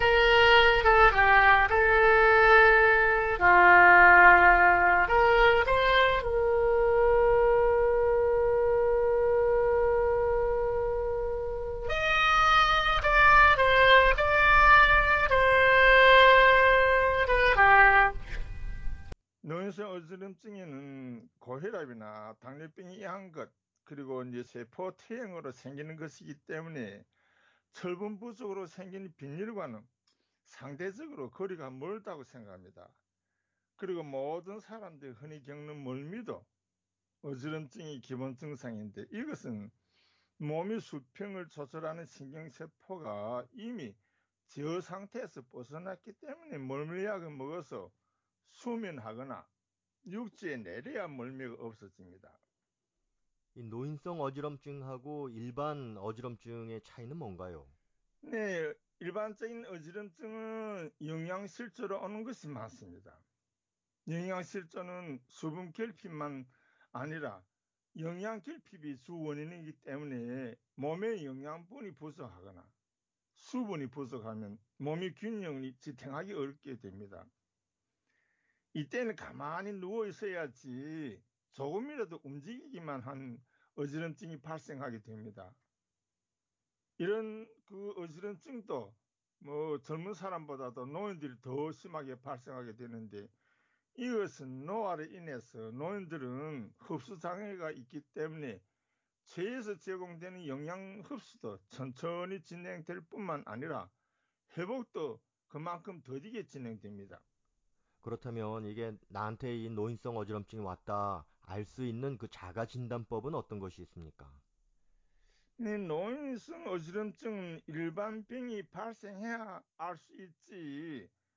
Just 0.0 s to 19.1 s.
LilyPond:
\new Staff \with { instrumentName = "oboe" } { \time 4/4 \tempo 4 = 106 ais'4. a'8 g'4 a'4~ | a'2 f'2~ | f'4 ais'4 c''4 ais'4~ | ais'1~ |
ais'1~ | ais'4 dis''2 d''4 | c''4 d''2 c''4~ | c''2~ c''8 b'8 g'4 | }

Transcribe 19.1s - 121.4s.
노인성 어지럼증에는 고혈압이나 당뇨병이 이한 것, 그리고 이제 세포 퇴행으로 생기는 것이기 때문에 철분 부족으로 생기는 빈혈과는 상대적으로 거리가 멀다고 생각합니다. 그리고 모든 사람들이 흔히 겪는 멀미도 어지럼증이 기본 증상인데 이것은 몸의 수평을 조절하는 신경세포가 이미 저 상태에서 벗어났기 때문에 멀미약을 먹어서 수면하거나 육지에 내려야 멀미가 없어집니다. 이 노인성 어지럼증하고 일반 어지럼증의 차이는 뭔가요? 네, 일반적인 어지럼증은 영양실조로 오는 것이 많습니다. 영양실조는 수분 결핍만 아니라 영양 결핍이 주 원인이기 때문에 몸의 영양분이 부족하거나 수분이 부족하면 몸이 균형을 지탱하기 어렵게 됩니다. 이때는 가만히 누워 있어야지 조금이라도 움직이기만 한 어지럼증이 발생하게 됩니다. 이런 그 어지럼증도 뭐 젊은 사람보다도 노인들이 더 심하게 발생하게 되는데 이것은 노화로 인해서 노인들은 흡수 장애가 있기 때문에 체에서 제공되는 영양 흡수도 천천히 진행될 뿐만 아니라 회복도 그만큼 더디게 진행됩니다. 그렇다면 이게 나한테 이 노인성 어지럼증이 왔다 알 수 있는 그 자가 진단법은 어떤 것이 있습니까? 네, 노인성 어지럼증은 일반 병이 발생해야 알 수 있지